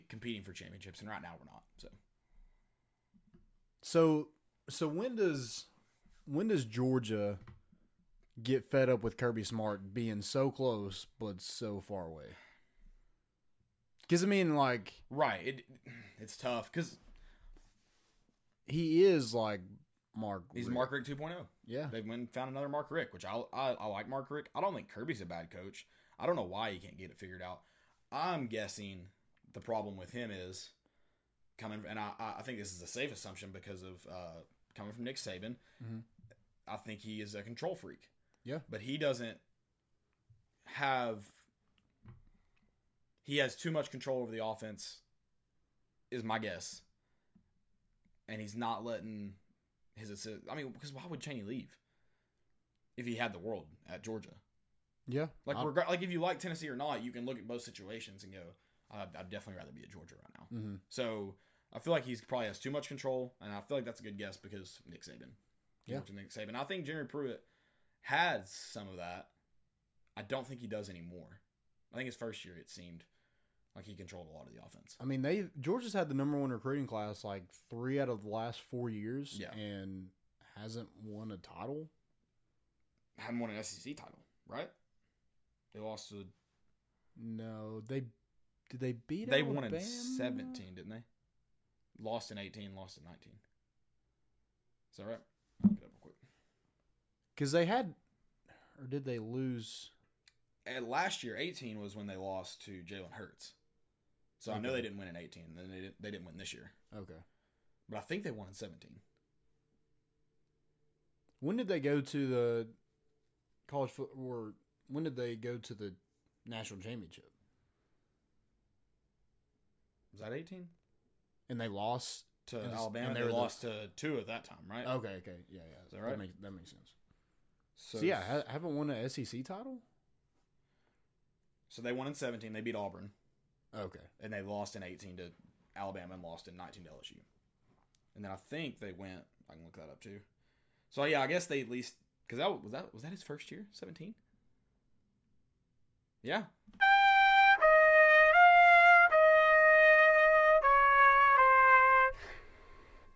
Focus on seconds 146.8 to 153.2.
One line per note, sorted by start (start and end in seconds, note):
146.80 147.56 G5
147.60 148.33 D#5
148.33 149.09 F5
149.10 150.61 D#5
150.61 151.37 C#5
151.37 152.13 C5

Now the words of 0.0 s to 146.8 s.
competing for championships, and right now we're not. So So so when does when does Georgia get fed up with Kirby Smart being so close but so far away? Because I mean, like right, it it's tough because he is like Mark. he's Richt. Mark Richt 2.0. Yeah. They went and found another Mark Richt, which I, I I like Mark Richt. I don't think Kirby's a bad coach. I don't know why he can't get it figured out. I'm guessing the problem with him is coming, and I I think this is a safe assumption because of uh, coming from Nick Saban. I think he is a control freak. Yeah. but he doesn't have he has too much control over the offense is my guess and he's not letting his assist i mean because why would chaney leave if he had the world at georgia Yeah. like reg- like if you like tennessee or not you can look at both situations and go i'd, I'd definitely rather be at georgia right now Mm-hmm. so i feel like he's probably has too much control and i feel like that's a good guess because nick saban Yeah. worked nick saban i think jeremy pruitt had some of that. I don't think he does anymore. I think his first year it seemed like he controlled a lot of the offense. I mean, they Georgia's had the number one recruiting class like three out of the last four years, Yeah. and hasn't won a title. Haven't won an SEC title, right? They lost to. No, they did they beat? They won in seventeen, didn't they? Lost in eighteen, lost in nineteen. Is that right? I'll look it up real quick. Because they had, or did they lose? And last year, eighteen was when they lost to Jalen Hurts. So I know Okay. they didn't win in eighteen. Then they didn't, they didn't win this year, Okay, but I think they won in seventeen. when did they go to the college foot? Or when did they go to the national championship? Was that eighteen And they lost. to And- Alabama? and they they were the- lost to two at that time, right? Okay, okay, yeah, yeah. that right? makes that makes sense. So, So yeah, I haven't won a SEC title. so they won in 17. They beat Auburn, Okay, and they lost in 18 to Alabama and lost in 19 to LSU. And then I think they went. I can look that up too. So yeah, I guess they at least because that was that was that his first year, 17. Yeah,